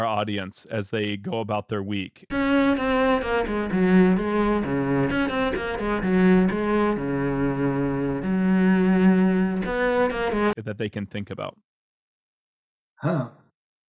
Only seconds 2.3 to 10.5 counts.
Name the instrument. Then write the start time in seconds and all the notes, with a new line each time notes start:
cello
2.30 C#4
2.77 C4
3.22 A#3
3.46 G#3
3.72 F#3
4.17 G#3
4.64 C#3
5.10 C#4
5.29 C4
5.55 A#3
5.78 G#3
6.02 F#3
6.51 G#3
6.97 C#3
8.22 F#3
9.65 B3
10.10 A#3
10.32 G#3